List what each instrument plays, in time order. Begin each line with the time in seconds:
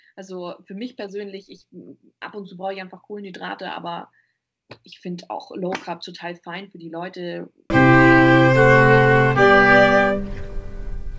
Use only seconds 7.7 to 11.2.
7.70 tuba C3, viola E4, oboe G4, violin C5
8.54 viola A3, oboe F#4
9.34 tuba G3, viola B3, oboe G4, violin D5